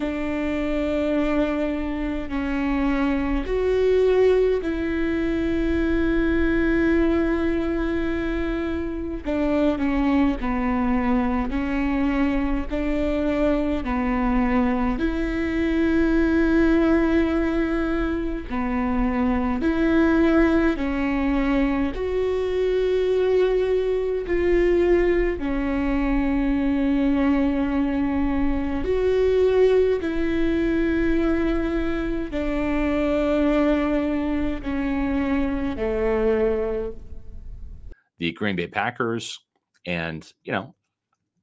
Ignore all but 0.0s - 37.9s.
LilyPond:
\new Staff \with { instrumentName = "viola" } { \time 4/4 \tempo 4 = 52 d'2 cis'4 fis'4 | e'1 | d'8 cis'8 b4 cis'4 d'4 | b4 e'2. |
b4 e'4 cis'4 fis'4~ | fis'4 f'4 cis'2~ | cis'4 fis'4 e'2 | d'2 cis'4 a4 | }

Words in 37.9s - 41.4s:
the Green Bay Packers, and you know,